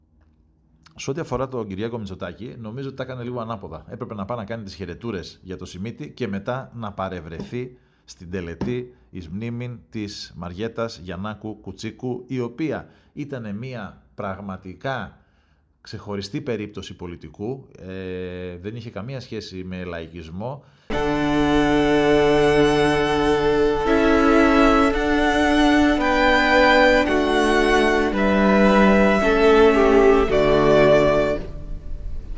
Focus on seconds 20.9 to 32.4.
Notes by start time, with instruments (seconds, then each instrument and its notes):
20.90 cello D3, viola D4, violin A4 F#5
23.85 cello C#4, viola E4, violin E5
24.90 viola D4, cello D4, violin F#5
25.97 cello B3, violin B4 G5
27.05 cello A3, violin F#4 F#5
28.12 cello G3, violin B4 E5
29.19 cello A3, viola C#4, violin A4
29.74 violin G4
30.27 cello D3, viola A3, violin F#4 D5